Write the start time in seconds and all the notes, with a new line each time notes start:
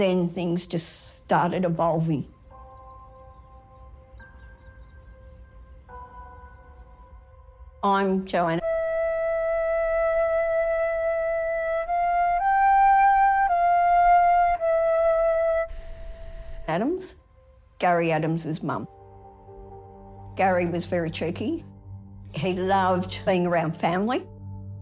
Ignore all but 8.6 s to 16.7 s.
8.60 E5
11.86 F5
12.39 G5
13.48 F5
14.59 E5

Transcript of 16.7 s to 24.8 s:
Adams, Gary Adams' mum. Gary was very cheeky. He loved being around family.